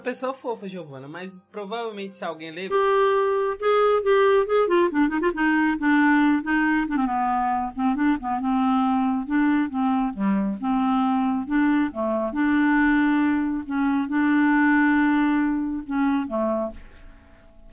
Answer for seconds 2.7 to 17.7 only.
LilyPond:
\new Staff \with { instrumentName = "clarinet" } { \time 4/4 \tempo 4 = 137 g'2 gis'4 g'4 | gis'8 f'8 d'8 dis'16 f'16 dis'4 d'4~ | d'8 dis'4 d'16 c'16 b4. c'8 | d'8 b8 c'2 d'4 |
c'4 g4 c'2 | d'4 a4 d'2~ | d'4 cis'4 d'2~ | d'2 cis'4 a4 | }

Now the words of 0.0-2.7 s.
pessoa fofa, Giovana. Mas provavelmente se alguém ler,